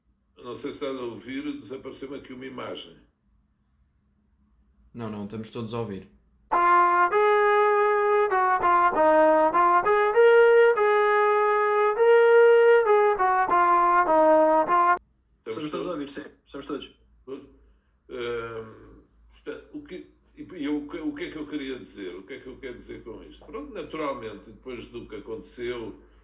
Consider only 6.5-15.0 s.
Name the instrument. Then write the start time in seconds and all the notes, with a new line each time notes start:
trombone
6.52 F4
7.11 G#4
8.30 F#4
8.62 F4
8.95 D#4
9.53 F4
9.85 G#4
10.14 A#4
10.76 G#4
11.96 A#4
12.85 G#4
13.18 F#4
13.50 F4
14.06 D#4
14.67 F4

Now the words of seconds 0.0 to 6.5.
não sei se está a ouvir, desapareceu-me aqui uma imagem. Não, não, estamos todos a ouvir.